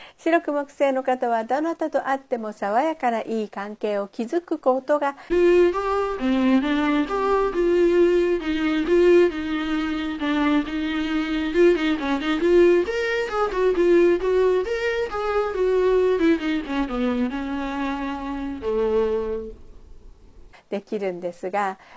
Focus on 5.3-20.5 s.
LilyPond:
\new Staff \with { instrumentName = "viola" } { \time 4/4 \tempo 4 = 135 f'4 g'4 c'4 d'4 | g'4 f'2 dis'4 | f'4 dis'2 d'4 | dis'2 f'8 dis'8 cis'8 dis'8 |
f'4 ais'4 gis'8 fis'8 f'4 | fis'4 ais'4 gis'4 fis'4~ | fis'8 e'8 dis'8 cis'8 b4 cis'4~ | cis'2 a2 | }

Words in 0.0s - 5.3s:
白く木星の方はどなたと会っても爽やかないい関係を築くことが